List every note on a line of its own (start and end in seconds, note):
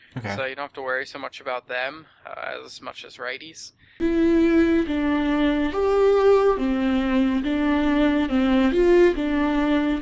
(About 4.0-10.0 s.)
4.00 4.86 E4
4.86 5.72 D4
5.72 6.57 G4
6.57 7.42 C4
7.43 8.29 D4
8.29 8.71 C4
8.71 9.14 F4
9.15 10.00 D4